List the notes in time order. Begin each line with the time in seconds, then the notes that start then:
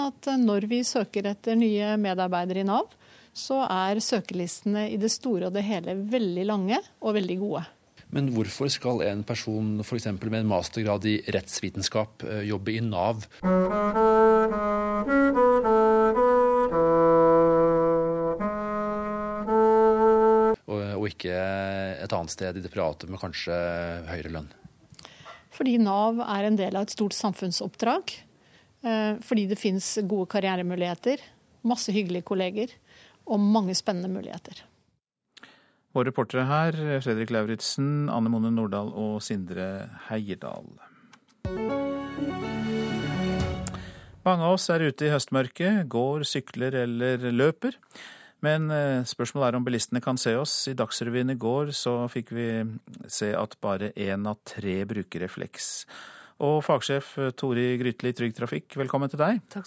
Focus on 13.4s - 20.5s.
13.43 F#3
13.68 G#3
13.93 A3
14.49 G#3
15.05 C#4
15.33 B3
15.62 A3
16.13 B3
16.70 E3
18.39 G#3
19.45 A3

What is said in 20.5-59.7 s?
og ikke et annet sted i det private med kanskje høyere lønn? Fordi Nav er en del av et stort samfunnsoppdrag. Eh, fordi det finnes gode karrieremuligheter, masse hyggelige kolleger og mange spennende muligheter. Og reportere her, Fredrik Lauritzen, Anne Mone Nordahl og Sindre Heierdal. Mange av oss er ute i høstmørket, går, sykler eller løper. Men eh, spørsmålet er om bilistene kan se oss. I Dagsrevyen i går så fikk vi se at bare én av tre bruker refleks. Og fagsjef Tori Grytli i Trygg Trafikk, velkommen til deg. Takk